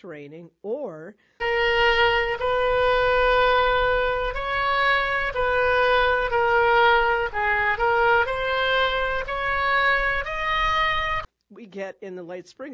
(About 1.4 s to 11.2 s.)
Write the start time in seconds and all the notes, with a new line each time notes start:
1.40 A#4
2.39 B4
4.34 C#5
5.34 B4
6.30 A#4
7.32 G#4
7.78 A#4
8.25 C5
9.27 C#5
10.24 D#5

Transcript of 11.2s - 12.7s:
we get in the late spring